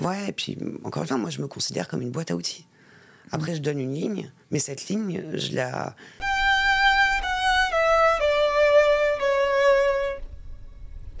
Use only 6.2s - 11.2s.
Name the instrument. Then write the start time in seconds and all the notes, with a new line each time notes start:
violin
6.20 G5
7.22 F#5
7.71 E5
8.19 D5
9.19 C#5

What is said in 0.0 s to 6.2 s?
Ouais, et puis encore une fois, moi, je me considère comme une boîte à outils. Après, je donne une ligne, mais cette ligne, je la,